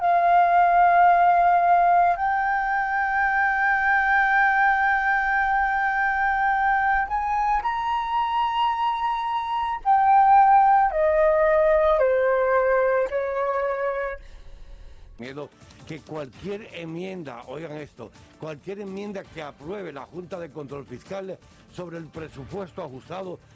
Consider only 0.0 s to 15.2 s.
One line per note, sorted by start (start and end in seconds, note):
0.00 2.16 F5
2.16 7.07 G5
7.07 7.62 G#5
7.62 9.80 A#5
9.84 10.90 G5
10.90 11.99 D#5
11.99 13.08 C5
13.10 14.19 C#5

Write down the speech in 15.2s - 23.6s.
Miedo que cualquier enmienda, oigan esto, cualquier enmienda que apruebe la Junta de Control Fiscal sobre el presupuesto ajustado